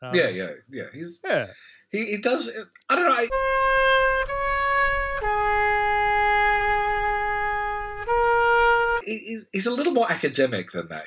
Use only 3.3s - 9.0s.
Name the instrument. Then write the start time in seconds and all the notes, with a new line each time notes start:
oboe
3.30 C5
4.27 C#5
5.21 G#4
8.06 A#4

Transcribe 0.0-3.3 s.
Um, yeah, yeah, yeah. He's yeah. He, he does. I don't know.